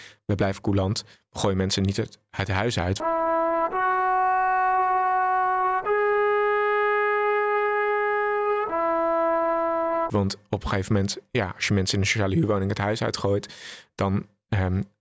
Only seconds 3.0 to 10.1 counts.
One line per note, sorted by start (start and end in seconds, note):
3.00 3.71 E4
3.72 5.83 F#4
5.85 8.67 G#4
8.69 10.10 E4